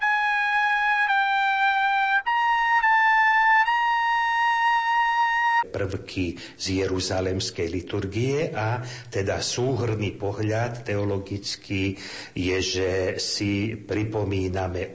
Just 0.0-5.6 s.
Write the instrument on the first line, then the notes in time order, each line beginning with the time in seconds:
trumpet
0.00 G#5
1.08 G5
2.25 A#5
2.82 A5
3.65 A#5